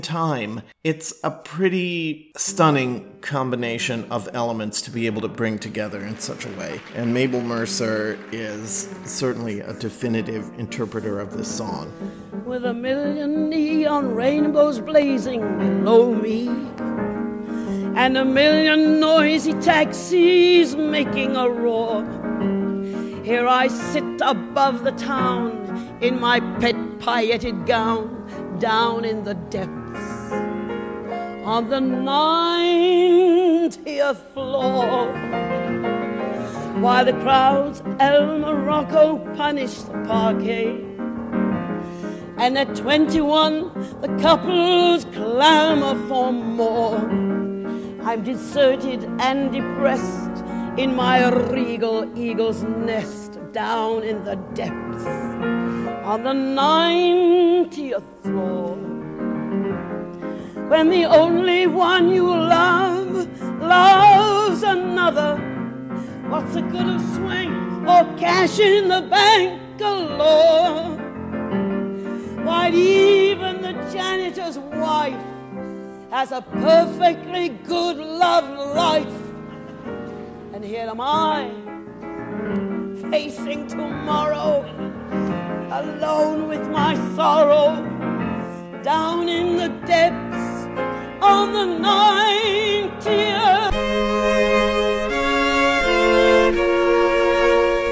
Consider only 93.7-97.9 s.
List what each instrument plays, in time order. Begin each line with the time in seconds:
93.70 cello G#3, viola G#4, violin C5 D#5
95.09 cello C#4, violin C#5 F5
95.81 cello A3, viola F4, violin C5
96.52 cello A#3, violin A#4 C#5